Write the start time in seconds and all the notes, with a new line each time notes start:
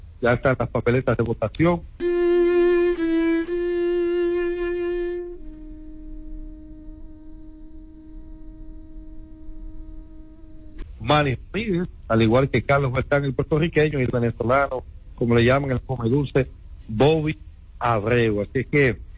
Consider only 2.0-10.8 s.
2.00 F4
2.97 E4
3.47 F4
5.35 D#4